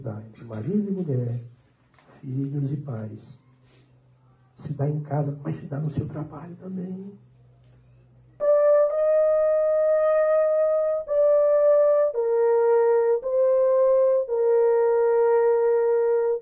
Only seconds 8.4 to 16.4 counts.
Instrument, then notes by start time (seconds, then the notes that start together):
horn
8.40 D5
8.90 D#5
11.07 D5
12.14 A#4
13.22 C5
14.28 A#4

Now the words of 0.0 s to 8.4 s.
dá entre marido e mulher, filhos e pais. Se dá em casa, mas se dá no seu trabalho também.